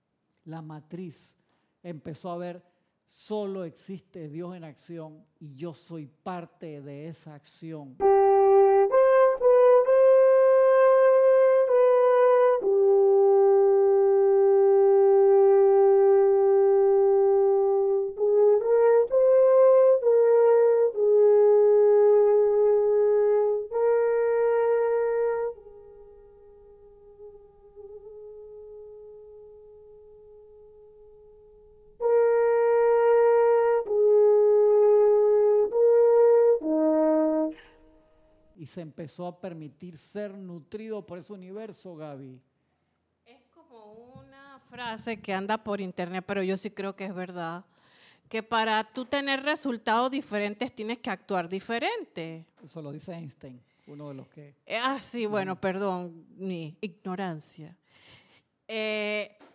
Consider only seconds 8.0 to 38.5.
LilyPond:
\new Staff \with { instrumentName = "horn" } { \time 4/4 \tempo 4 = 65 g'4 c''8 b'8 c''2 | b'4 g'2.~ | g'2. gis'8 ais'8 | c''4 ais'4 gis'2~ |
gis'4 ais'2 gis'4~ | gis'1~ | gis'2 ais'2 | gis'2 ais'4 dis'4 | }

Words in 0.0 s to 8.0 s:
la matriz, empezó a ver, solo existe Dios en acción y yo soy parte de esa acción.